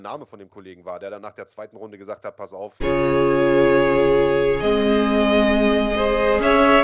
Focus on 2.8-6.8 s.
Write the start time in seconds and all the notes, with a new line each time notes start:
2.81 C#3 F4 G#4 C#5
4.60 G#3 C4 D#5
5.95 G#4 C5
6.39 C#4 C#5 E5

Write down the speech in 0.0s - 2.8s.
Name von dem Kollegen war, der dann nach der zweiten Runde gesagt hat, pass auf,